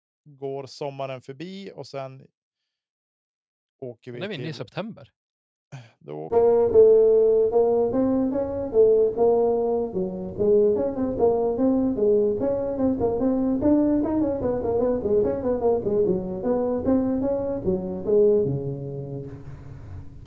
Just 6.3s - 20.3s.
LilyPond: \new Staff \with { instrumentName = "tuba" } { \time 4/4 \tempo 4 = 148 ais4 a2 ais4 | c'4 cis'4 a4 ais4~ | ais4 fis4 gis4 cis'8 c'8 | ais4 c'4 gis4 cis'4 |
c'8 ais8 c'4 d'4 dis'8 cis'8 | b8 ais8 b8 gis8 cis'8 b8 ais8 gis8 | fis4 b4 c'4 cis'4 | fis4 gis4 cis2 | }